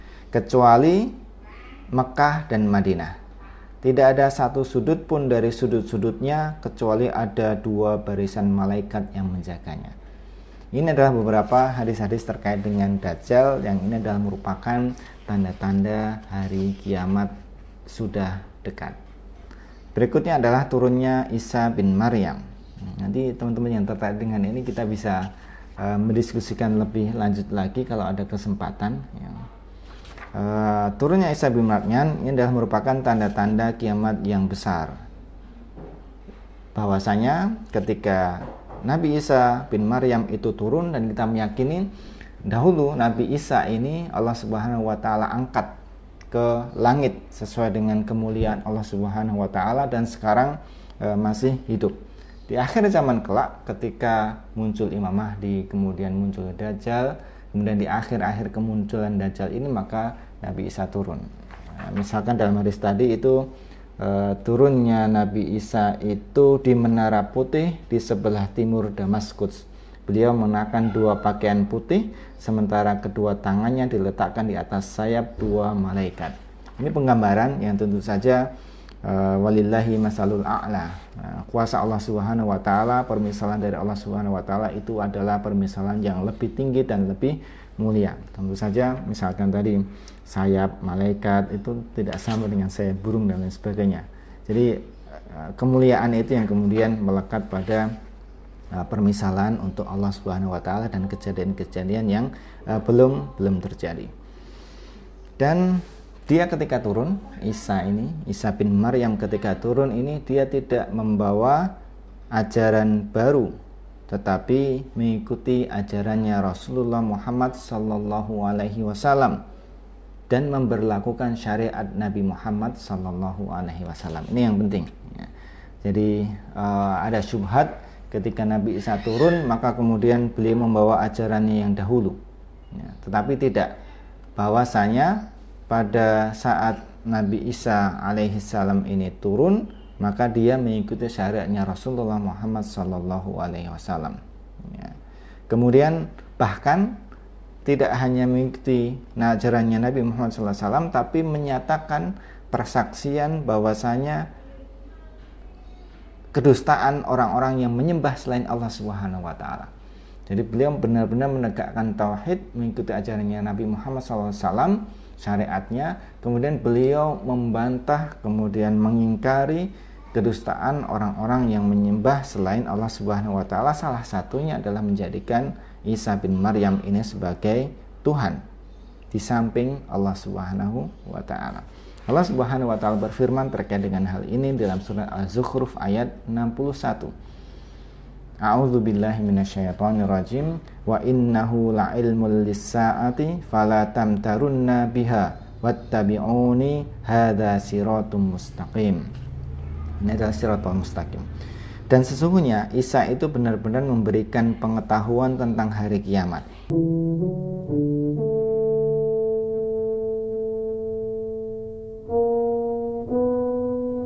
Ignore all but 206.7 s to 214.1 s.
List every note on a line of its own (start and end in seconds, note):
206.70 207.19 E3
207.19 207.68 F#3
207.68 208.16 D3
208.16 212.09 A3
212.09 213.07 A#3
213.10 214.05 B3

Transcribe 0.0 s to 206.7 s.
kecuali Mekah dan Madinah. Tidak ada satu sudut pun dari sudut-sudutnya kecuali ada dua barisan malaikat yang menjaganya. Ini adalah beberapa hadis-hadis terkait dengan Dajjal yang ini adalah merupakan tanda-tanda hari kiamat sudah dekat. Berikutnya adalah turunnya Isa bin Maryam. Nanti teman-teman yang tertarik dengan ini kita bisa uh, mendiskusikan lebih lanjut lagi kalau ada kesempatan. Ya. Uh, turunnya Isa bin Maryam ini adalah merupakan tanda-tanda kiamat yang besar. Bahwasanya ketika Nabi Isa bin Maryam itu turun dan kita meyakini dahulu Nabi Isa ini Allah Subhanahu wa taala angkat ke langit sesuai dengan kemuliaan Allah Subhanahu wa taala dan sekarang e, masih hidup. Di akhir zaman kelak ketika muncul Imam Mahdi, kemudian muncul Dajjal, kemudian di akhir-akhir kemunculan Dajjal ini maka Nabi Isa turun. Nah, misalkan dalam hadis tadi itu e, turunnya Nabi Isa itu di Menara Putih di sebelah timur Damaskus. Beliau mengenakan dua pakaian putih, sementara kedua tangannya diletakkan di atas sayap dua malaikat. Ini penggambaran yang tentu saja uh, walillahi masalul a'la. Nah, kuasa Allah Subhanahu wa taala, permisalan dari Allah Subhanahu wa taala itu adalah permisalan yang lebih tinggi dan lebih mulia. Tentu saja misalkan tadi sayap malaikat itu tidak sama dengan sayap burung dan lain sebagainya. Jadi eh, kemuliaan itu yang kemudian melekat pada uh, permisalan untuk Allah Subhanahu wa taala dan kejadian-kejadian yang uh, belum belum terjadi. Dan dia ketika turun, Isa ini, Isa bin Maryam ketika turun ini dia tidak membawa ajaran baru tetapi mengikuti ajarannya Rasulullah Muhammad sallallahu alaihi wasallam dan memberlakukan syariat Nabi Muhammad sallallahu alaihi wasallam. Ini yang penting. Ya. Jadi uh, ada syubhat ketika Nabi Isa turun maka kemudian beliau membawa ajarannya yang dahulu ya, tetapi tidak bahwasanya pada saat Nabi Isa alaihi salam ini turun maka dia mengikuti syariatnya Rasulullah Muhammad sallallahu alaihi wasallam ya. kemudian bahkan tidak hanya mengikuti ajarannya Nabi Muhammad SAW tapi menyatakan persaksian bahwasanya kedustaan orang-orang yang menyembah selain Allah Subhanahu wa taala. Jadi beliau benar-benar menegakkan tauhid, mengikuti ajarannya Nabi Muhammad SAW, syariatnya, kemudian beliau membantah, kemudian mengingkari kedustaan orang-orang yang menyembah selain Allah Subhanahu wa taala. Salah satunya adalah menjadikan Isa bin Maryam ini sebagai Tuhan di samping Allah Subhanahu wa taala. Allah Subhanahu wa taala berfirman terkait dengan hal ini dalam surat Az-Zukhruf ayat 61. A'udzu billahi minasyaitonir rajim wa innahu la'ilmul lis-sa'ati fala tamtarunna biha wattabi'uni hadza siratum mustaqim. Ini adalah siratul mustaqim. Dan sesungguhnya Isa itu benar-benar memberikan pengetahuan tentang hari kiamat.